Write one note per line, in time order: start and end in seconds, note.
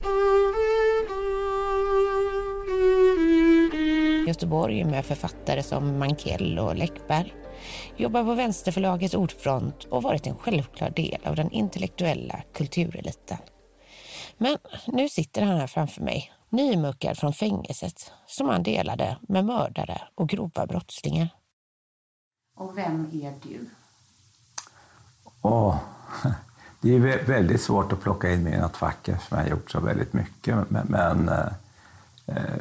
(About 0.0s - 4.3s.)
0.03 0.53 G4
0.53 1.06 A4
1.08 2.67 G4
2.67 3.16 F#4
3.16 3.69 E4
3.72 4.25 D#4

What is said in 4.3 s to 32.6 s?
Göteborg med författare som Mankell och Läckberg. Jobbar på Vänsterförlagets ordfront och varit en självklar del av den intellektuella kultureliten. Men nu sitter han här framför mig, nymuckad från fängelset som han delade med mördare och grova brottslingar. Och vem är du? Åh, det är vä- väldigt svårt att plocka in mig i något fack eftersom jag har gjort så väldigt mycket. Men, men eh, eh,